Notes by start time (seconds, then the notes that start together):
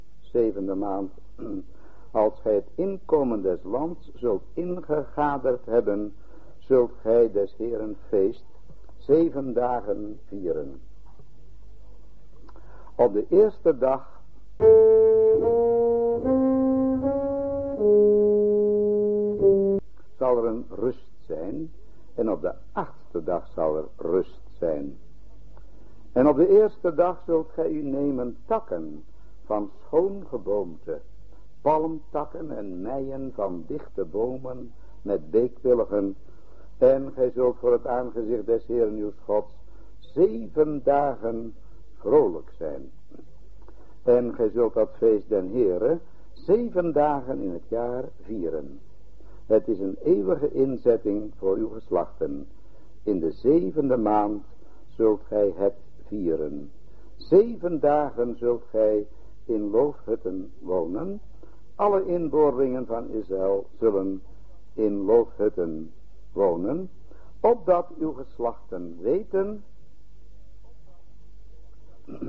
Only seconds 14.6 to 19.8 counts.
14.60 A3
15.40 A#3
16.24 C4
17.01 C#4
17.77 G#3
19.40 G3